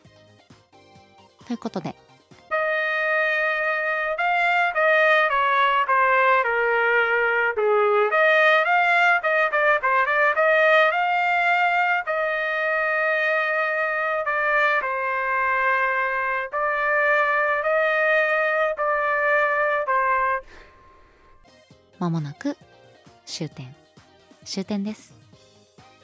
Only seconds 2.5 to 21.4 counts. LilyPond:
\new Staff \with { instrumentName = "trumpet" } { \time 4/4 \tempo 4 = 107 dis''2. f''4 | dis''4 cis''4 c''4 ais'4~ | ais'4 gis'4 dis''4 f''4 | dis''8 d''8 c''8 d''8 dis''4 f''4~ |
f''4 dis''2.~ | dis''4 d''4 c''2~ | c''4 d''2 dis''4~ | dis''4 d''2 c''4 | }